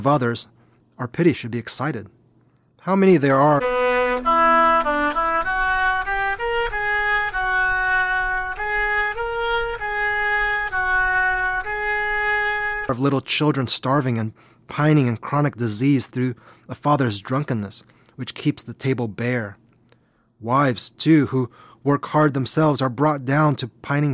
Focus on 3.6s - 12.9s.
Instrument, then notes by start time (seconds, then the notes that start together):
oboe
3.60 B3
4.25 E4
4.83 D4
5.14 E4
5.44 F#4
6.05 G4
6.38 A#4
6.71 G#4
7.32 F#4
8.57 G#4
9.15 A#4
9.79 G#4
10.71 F#4
11.64 G#4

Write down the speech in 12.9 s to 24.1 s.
of little children starving and pining in chronic disease through a father's drunkenness, which keeps the table bare. Wives, too, who work hard themselves, are brought down to pining